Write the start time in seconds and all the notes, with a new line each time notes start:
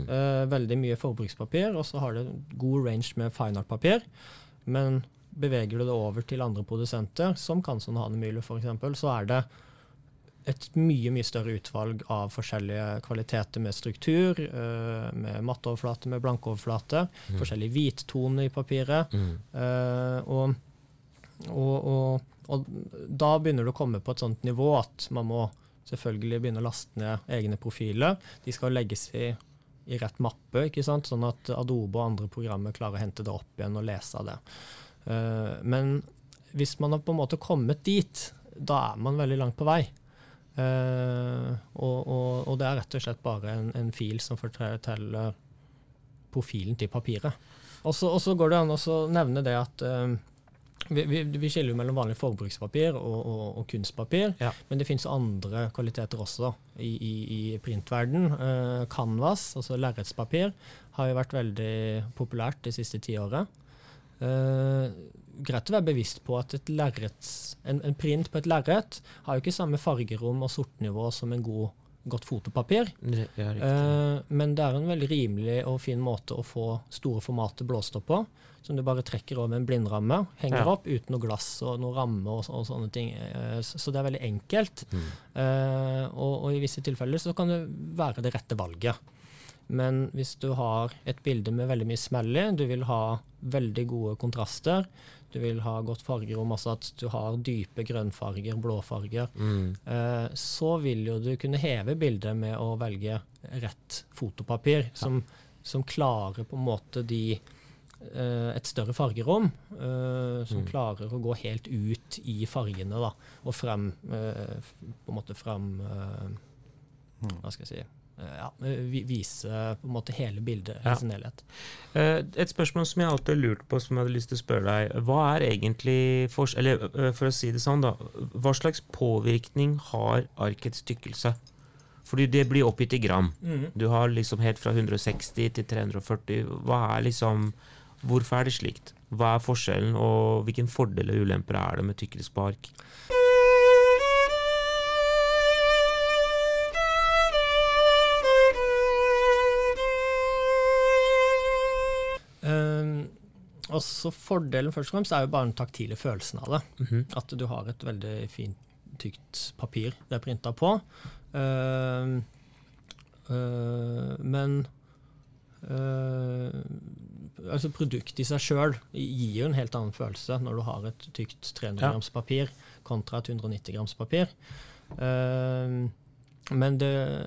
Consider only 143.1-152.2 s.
143.10 B4
143.98 C#5
144.28 D5
146.74 E5
147.31 D5
148.22 C5
148.54 B4
149.75 C5